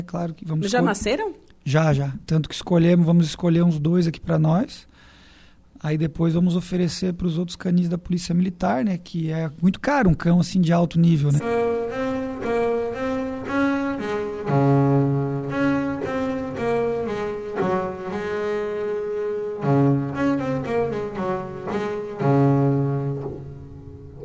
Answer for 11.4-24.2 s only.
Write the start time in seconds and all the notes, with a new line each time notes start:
11.40 A#3
11.90 C4
12.44 A#3
12.94 C4
13.47 C#4
13.99 G#3
14.48 C#3
15.50 C#4
16.04 C4
16.57 A#3
17.06 G#3
17.60 F#3
18.11 G#3
19.63 C#3
20.15 C#4
20.38 C4
20.65 A#3
20.91 G#3
21.16 F#3
21.70 G#3
22.20 C#3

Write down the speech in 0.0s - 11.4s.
Claro que vamos Já escol- nasceram? Já, já. Tanto que escolhemos, vamos escolher uns dois aqui para nós. Aí depois vamos oferecer para os outros canis da Polícia Militar, né? Que é muito caro, um cão assim de alto nível, né?